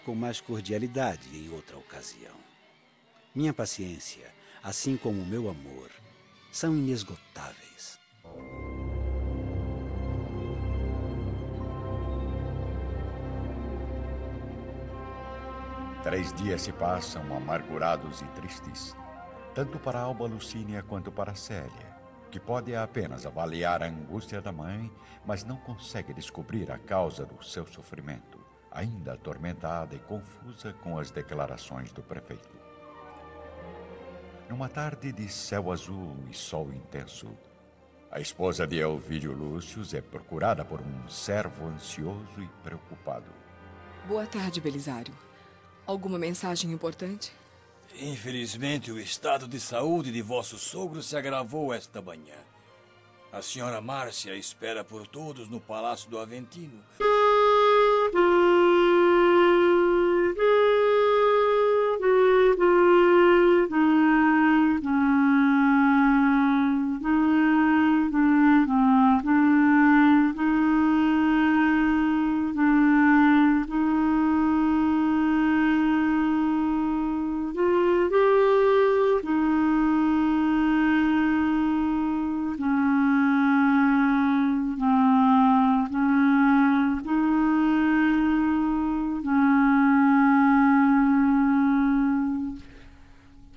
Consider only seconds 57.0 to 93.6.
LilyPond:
\new Staff \with { instrumentName = "clarinet" } { \time 4/4 \tempo 4 = 54 gis'4 f'2 gis'4~ | gis'8 fis'8 f'4 dis'4 cis'4~ | cis'4 dis'4 d'8 c'8 d'4 | dis'2 d'4 dis'4~ |
dis'2~ dis'8 f'8 g'4 | dis'2. cis'4~ | cis'4 c'4 cis'4 dis'4~ | dis'4 cis'2. | }